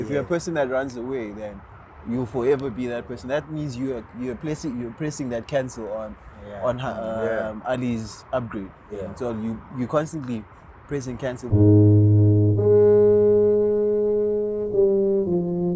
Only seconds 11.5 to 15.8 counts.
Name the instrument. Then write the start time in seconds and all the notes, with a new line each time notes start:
tuba
11.50 G#2
12.56 G#3
14.72 G3
15.25 F3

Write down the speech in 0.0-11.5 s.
If you're a person that runs away, then you'll forever be that person. That means you are you're placing you're pressing that cancel on Yeah. on her, Yeah. um, Ally's upgrade. Yeah. So you you constantly pressing cancel.